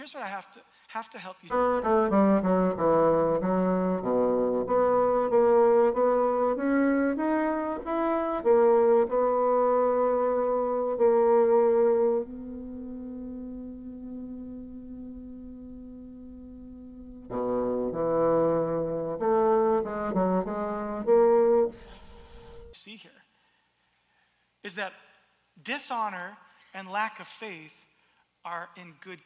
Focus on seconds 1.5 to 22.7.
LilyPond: \new Staff \with { instrumentName = "bassoon" } { \time 4/4 \tempo 4 = 95 b8 a8 g8 fis8 e4 fis4 | b,4 b4 ais4 b4 | cis'4 dis'4 e'4 ais4 | b2. ais4~ |
ais4 b2.~ | b1~ | b4 b,4 e2 | a4 gis8 fis8 gis4 ais4 | }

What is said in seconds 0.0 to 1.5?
here's what I have to, have to help you